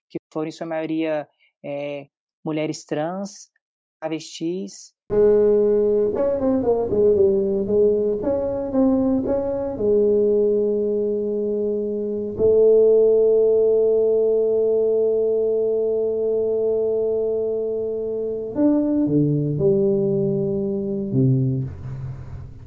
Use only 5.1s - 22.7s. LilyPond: \new Staff \with { instrumentName = "tuba" } { \time 4/4 \tempo 4 = 116 gis2 cis'8 c'8 ais8 gis8 | g4 gis4 cis'4 c'4 | cis'4 gis2.~ | gis2 a2~ |
a1~ | a1~ | a2 d'4 d4 | g2. c4 | }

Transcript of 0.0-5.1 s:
Foram, em sua maioria, é, mulheres trans, travestis,